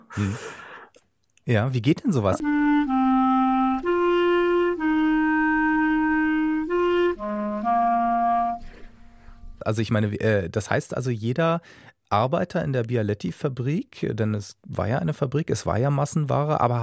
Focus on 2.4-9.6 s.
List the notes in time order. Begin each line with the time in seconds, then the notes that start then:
2.40 D4
2.85 C4
3.82 F4
4.76 D#4
6.66 F4
7.15 G#3
7.63 A#3